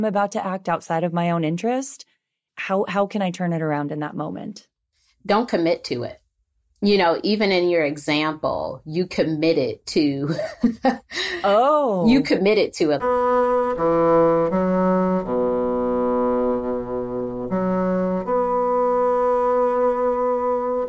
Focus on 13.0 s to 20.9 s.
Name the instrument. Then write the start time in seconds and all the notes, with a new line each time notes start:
bassoon
13.00 B3
13.76 E3
14.50 F#3
15.23 B2
17.50 F#3
18.24 B3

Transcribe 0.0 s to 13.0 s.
about to act outside of my own interest? How, how can I turn it around in that moment? Don't commit to it. You know, even in your example, you committed to, oh, you committed to it.